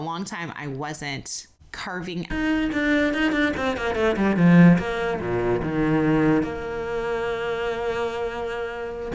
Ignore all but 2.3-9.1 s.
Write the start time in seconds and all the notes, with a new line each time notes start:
2.30 D#4
2.72 D4
3.13 D#4
3.31 D4
3.56 C4
3.76 A#3
3.95 A3
4.16 G3
4.36 F3
4.78 A#3
5.20 A#2
5.62 D#3
6.42 A#3